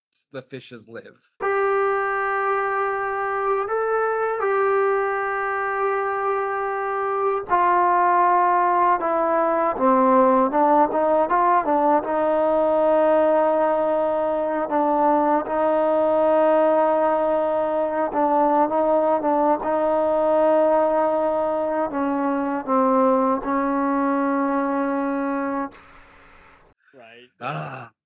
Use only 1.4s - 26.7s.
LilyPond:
\new Staff \with { instrumentName = "trombone" } { \time 4/4 \tempo 4 = 79 g'2. a'4 | g'1 | f'2 e'4 c'4 | d'8 dis'8 f'8 d'8 dis'2~ |
dis'4. d'4 dis'4.~ | dis'2 d'8. dis'8. d'8 | dis'2. cis'4 | c'4 cis'2. | }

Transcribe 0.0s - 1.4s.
the fishes live.